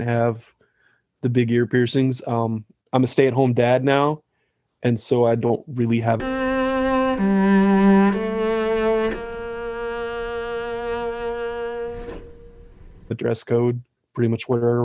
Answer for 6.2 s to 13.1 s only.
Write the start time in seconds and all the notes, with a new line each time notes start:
6.20 C4
7.17 G3
8.13 A3
9.13 A#3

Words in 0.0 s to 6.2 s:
have the big ear piercings. Um, I'm a stay at home dad now. And so I don't really have